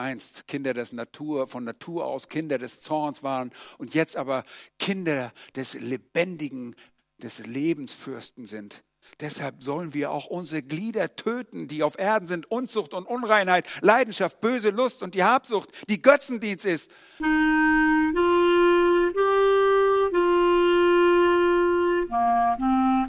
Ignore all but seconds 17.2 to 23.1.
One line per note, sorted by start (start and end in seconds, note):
17.20 18.13 D#4
18.13 19.11 F4
19.14 20.11 G4
20.11 22.07 F4
22.08 22.57 A#3
22.57 23.07 C4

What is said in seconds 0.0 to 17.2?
einst Kinder des Natur, von Natur aus Kinder des Zorns waren und jetzt aber Kinder des lebendigen, des Lebensfürsten sind, deshalb sollen wir auch unsere Glieder töten, die auf Erden sind, Unzucht und Unreinheit, Leidenschaft, böse Lust und die Habsucht, die Götzendienst ist.